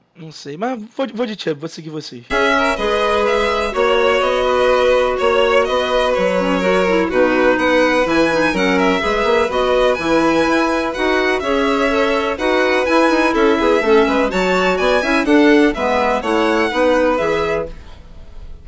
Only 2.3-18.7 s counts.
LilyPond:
<<
  \new Staff \with { instrumentName = "violin" } { \time 4/4 \tempo 4 = 125 e''4 dis''4 e''4 cis''4 | dis''2 cis''4 dis''4 | cis''2 b'4 fis''4 | gis''4 fis''8 e''4. dis''4 |
gis''2 fis''4 e''4~ | e''4 fis''4 gis''4 e''4~ | e''4 a''4 gis''4 fis''4 | e''4 fis''2 e''4 | }
  \new Staff \with { instrumentName = "violin" } { \time 4/4 gis'8 ais'8 b'2 cis''4~ | cis''8 b'4. cis''4 b'4~ | b'4 ais'4 fis'4 b'4~ | b'4 ais'4 b'2~ |
b'2. cis''4~ | cis''4 b'2 a'8 gis'8 | a'8 b'8 cis''4 d''8 e''8 a'4 | b'4 cis''4 b'2 | }
  \new Staff \with { instrumentName = "clarinet" } { \time 4/4 cis'4 gis'2 fis'4~ | fis'1~ | fis'8 cis'8 fis'8 e'8 dis'2 | e'8 dis'8 cis'4 gis'4 fis'4 |
e'2 fis'4 gis'4 | a'4 fis'4 e'2 | cis'4 fis'4. e'8 d'4 | b4 e'4 dis'4 gis'4 | }
  \new Staff \with { instrumentName = "bassoon" } { \time 4/4 cis'4 gis2 ais4 | b2 ais4 b4 | fis2 b,4 b4 | e4 fis4 gis8 ais8 b4 |
e4 e'4 dis'4 cis'4~ | cis'4 dis'4 e'8 dis'8 cis'8 b8 | a8 gis8 fis4 b8 cis'8 d'4 | gis4 a4 b4 e4 | }
>>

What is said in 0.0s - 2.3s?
Não sei. Mas vou, vou de Chubb, vou seguir vocês.